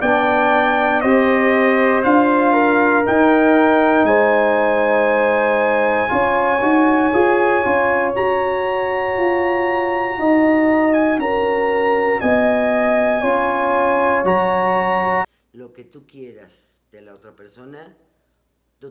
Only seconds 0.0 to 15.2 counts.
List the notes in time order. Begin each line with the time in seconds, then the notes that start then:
0.00 B3 D4 D5 G5
1.00 C4 G4 C5 D#5
2.03 D4 F4 F5
2.53 A#4
3.05 D#4 G5
4.03 G#3 C5 G#5
6.08 C#4 F4 C#5
6.61 D#4 F#4
7.12 F4 G#4
7.63 C#4 F4
8.14 F#4 A#5
9.17 F4
10.18 D#4 D#5
10.93 G#5
11.18 C#4 A#4 A#5
12.20 B3 D#5 G#5
13.21 C#4 F4 C#5
14.24 F#3 F#4 A#5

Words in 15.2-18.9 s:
Lo que tú quieras de la otra persona, tú